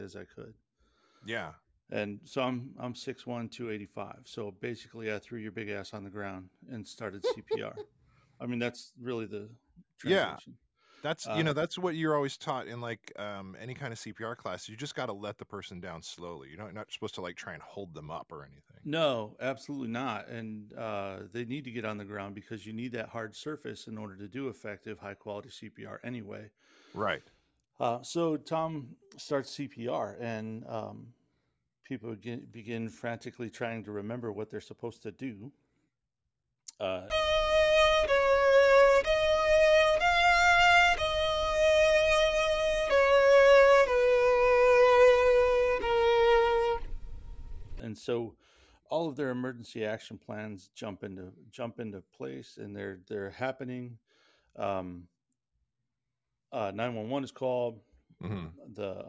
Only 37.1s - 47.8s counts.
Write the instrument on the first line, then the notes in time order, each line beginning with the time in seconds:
violin
37.10 D#5
38.07 C#5
39.04 D#5
39.99 F5
40.97 D#5
42.89 C#5
43.86 B4
45.81 A#4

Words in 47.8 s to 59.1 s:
and so all of their emergency action plans jump into jump into place, and they're they're happening. Um, uh, 911 is called hmm the